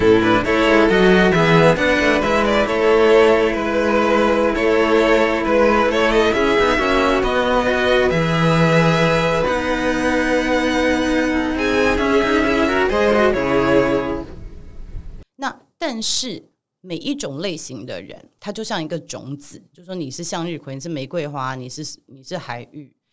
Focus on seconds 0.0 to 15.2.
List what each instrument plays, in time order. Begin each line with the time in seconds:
0.00 cello A2 C#4, violin E4 A4
0.21 cello D4, violin B4
0.44 cello A3 E4, violin A4 C#5
0.66 cello G#3
0.89 cello F#3 F#4, violin D#5
1.30 cello E3 B3, violin G#4 E5
1.76 cello B3 D4, violin B4 F#5
1.99 cello A3
2.21 cello G#3 E4, violin E5
2.45 violin D5
2.66 cello A3, violin A4 C#5
3.52 cello G#3, violin B4
4.54 cello A3, violin A4 C#5
5.44 cello G#3, violin B4
5.86 cello A3, violin A4 C#5
6.11 violin D#5
6.32 cello C#4, violin G#4 E5
6.59 cello B3 D#4
6.77 cello A#3 C#4, violin F#4
7.22 cello B3, violin D#5
7.64 cello F#4, violin B4
8.10 cello E3 G#4, violin E5
9.44 cello B3 D#4, violin F#5
11.31 violin A4
11.55 cello C4, violin G#4 G#5
11.97 cello C#4, violin E5
12.22 cello D#4
12.46 cello E4
12.67 cello F#4, violin A#4
12.89 cello G#3 G#4, violin C5 D#5
13.13 cello F#4
13.32 cello C#3 E4, violin G#4 C#5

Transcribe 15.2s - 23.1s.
那但是每一种类型的人，他就像一个种子，就说你是向日葵，你是玫瑰花，你是你是海芋。